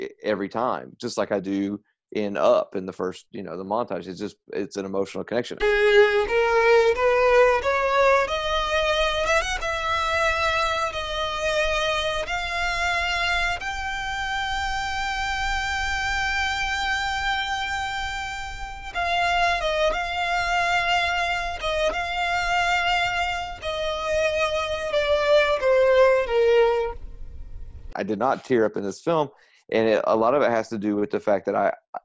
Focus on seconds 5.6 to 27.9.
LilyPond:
\new Staff \with { instrumentName = "violin" } { \time 4/4 \tempo 4 = 90 gis'4 ais'4 b'4 cis''4 | dis''4. e''16 fis''16 e''2 | dis''2 f''2 | g''1~ |
g''1 | f''4 dis''8 f''2~ f''8 | dis''8 f''2~ f''8 dis''4~ | dis''4 d''4 c''4 ais'4 | }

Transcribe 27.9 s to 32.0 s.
I did not tear up in this film. And it, a lot of it has to do with the fact that I,